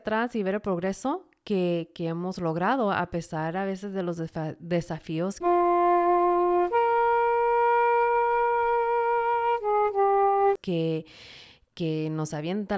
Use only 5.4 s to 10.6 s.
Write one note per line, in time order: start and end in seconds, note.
5.40 6.69 F4
6.70 9.60 A#4
9.60 9.90 G#4
9.90 10.55 G4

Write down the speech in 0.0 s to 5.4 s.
atrás y ver el progreso, que, hemos logrado, a pesar a veces de los desafíos